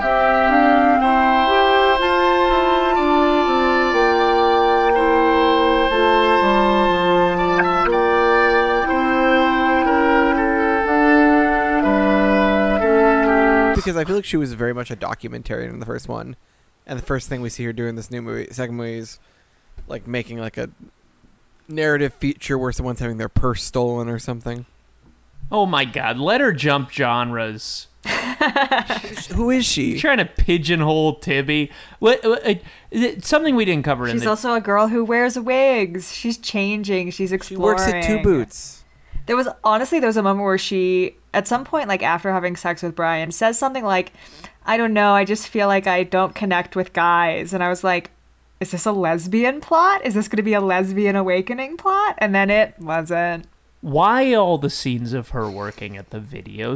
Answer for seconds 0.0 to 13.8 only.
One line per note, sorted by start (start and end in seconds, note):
0.00 1.47 C4
0.00 0.48 C4
0.00 0.98 G4
0.00 0.50 E5
0.48 0.97 D4
0.48 1.00 F5
1.00 2.00 E4
1.00 2.95 C5
1.00 1.98 G5
1.47 1.96 G4
1.98 4.93 F4
1.98 2.49 F4
1.98 3.93 A5
2.49 2.98 E4
2.95 3.46 D4
2.95 4.92 D5
3.46 3.92 C4
3.92 5.89 A#3
3.92 5.89 G5
4.94 5.90 E4
4.94 7.37 C5
5.89 6.39 A3
5.89 8.83 F4
5.89 7.86 A5
6.40 6.88 G3
6.88 7.84 F3
7.37 7.62 D5
7.63 7.87 E5
7.84 8.83 A#3
7.91 8.88 D5
7.91 10.86 G5
8.83 10.80 E4
8.83 9.85 C5
8.90 9.84 C4
9.84 10.82 C#4
9.84 10.34 A#4
10.36 11.83 A4
10.84 12.81 D4
10.84 11.84 D4
10.84 11.80 F#5
11.80 12.81 G3
11.80 12.79 B4
11.80 13.75 E5
12.79 13.75 A3
12.79 13.75 C#4
12.79 13.26 A4
13.26 13.75 G4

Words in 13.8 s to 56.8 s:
because I feel like she was very much a documentarian in the first one, and the first thing we see her do in this new movie, second movie, is like making like a narrative feature where someone's having their purse stolen or something. Oh my God. Let her jump genres. Who is she? You're trying to pigeonhole Tibby. What? what uh, something we didn't cover in She's the. also a girl who wears wigs. She's changing. She's exploring. She works at Two Boots. There was honestly there was a moment where she at some point like after having sex with Brian says something like I don't know, I just feel like I don't connect with guys and I was like is this a lesbian plot? Is this going to be a lesbian awakening plot? And then it wasn't. Why all the scenes of her working at the video